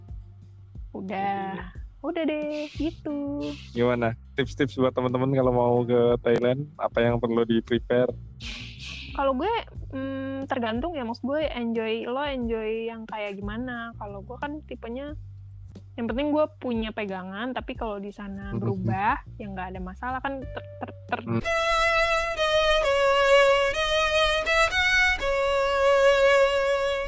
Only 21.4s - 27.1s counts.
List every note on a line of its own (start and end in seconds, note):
21.44 22.36 E5
22.36 22.83 D#5
22.83 23.73 C#5
23.73 24.44 D#5
24.46 24.69 E5
24.70 25.18 F#5
25.20 27.08 C#5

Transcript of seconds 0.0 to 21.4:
Udah udah deh gitu. gimana tips-tips buat teman-teman kalau mau ke Thailand apa yang perlu di prepare Kalau gue hmm, tergantung ya, maksud gue enjoy lo enjoy yang kayak gimana. Kalau gue kan tipenya yang penting gue punya pegangan, tapi kalau di sana Mhm. berubah, ya nggak ada masalah kan ter- ter- ter- Mhm.